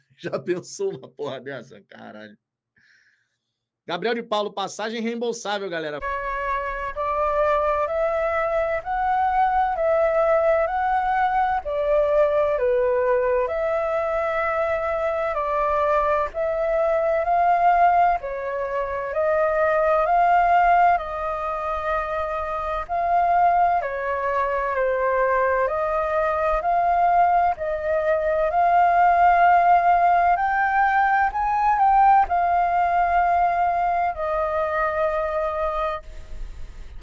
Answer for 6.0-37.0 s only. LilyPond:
\new Staff \with { instrumentName = "flute" } { \time 4/4 \tempo 4 = 64 cis''4 d''4 e''4 fis''4 | e''4 fis''4 d''4 b'4 | e''2 d''4 e''4 | f''4 cis''4 dis''4 f''4 |
dis''2 f''4 cis''4 | c''4 dis''4 f''4 dis''4 | f''2 g''4 gis''8 g''8 | f''2 dis''2 | }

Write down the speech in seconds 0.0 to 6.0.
Já pensou uma porra dessa? Caralho. Gabriel de Paulo, passagem reembolsável, galera.